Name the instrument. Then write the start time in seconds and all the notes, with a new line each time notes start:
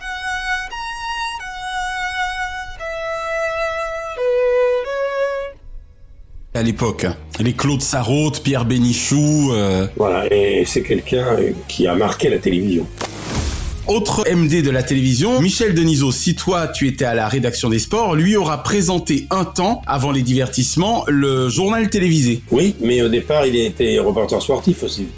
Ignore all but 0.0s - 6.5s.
violin
0.00 F#5
0.70 A#5
1.39 F#5
2.79 E5
4.17 B4
4.84 C#5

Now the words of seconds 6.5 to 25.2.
à l'époque. Les Claude Sarraute, Pierre Bénichou. Euh... Voilà, et c'est quelqu'un qui a marqué la télévision. Autre MD de la télévision, Michel Denisot, si toi tu étais à la rédaction des sports, lui aura présenté un temps, avant les divertissements, le journal télévisé. Oui, mais au départ il était reporter sportif aussi.